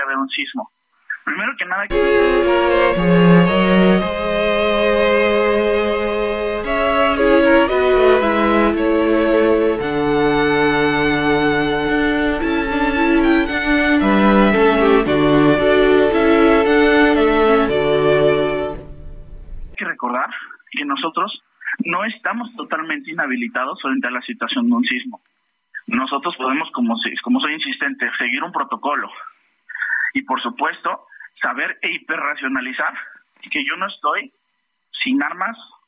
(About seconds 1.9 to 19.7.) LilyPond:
<<
  \new Staff \with { instrumentName = "violin" } { \time 4/4 \tempo 4 = 114 cis''2. dis''4~ | dis''1~ | dis''4 e''4 cis''4 dis''4 | e''4 cis''2 fis''4~ |
fis''1 | a''4. g''8 fis''4 e''4~ | e''4 d''2 e''4 | fis''4 e''4 d''2 | }
  \new Staff \with { instrumentName = "violin" } { \time 4/4 gis'4 ais'8 c''8 cis''2 | c''1~ | c''4 cis''4 gis'8 ais'8 b'4~ | b'4 a'2.~ |
a'1~ | a'2. b'4 | a'8 g'8 fis'4 a'2~ | a'1 | }
  \new Staff \with { instrumentName = "viola" } { \time 4/4 f'2 gis'4 ais'4 | gis'1~ | gis'2 e'4 fis'4 | e'2. d'4~ |
d'1 | e'8 d'8 e'4 d'2 | cis'4 d'4 fis'4 e'4 | d'4. cis'8 fis'2 | }
  \new Staff \with { instrumentName = "cello" } { \time 4/4 cis'8 c'8 ais4 f4 fis4 | gis1~ | gis4 cis'2 b8 a8 | gis4 a2 d4~ |
d2. d'4 | cis'2 d'4 g4 | a4 d4 d'4 cis'4 | d'4 a4 d2 | }
>>